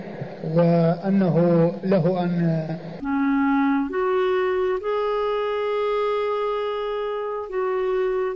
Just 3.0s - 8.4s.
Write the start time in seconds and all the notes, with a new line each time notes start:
3.00 C#4
3.90 F#4
4.80 G#4
7.49 F#4